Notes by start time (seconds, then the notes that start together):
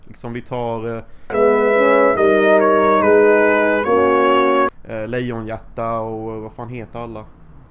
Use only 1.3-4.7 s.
1.30 G#3 B3 B4 E5
1.73 C#4
2.13 G3 D#4 A#4 D#5
2.59 C#5
3.00 G#3 G#4 B4
3.84 A#3 C#4 F#4 C#5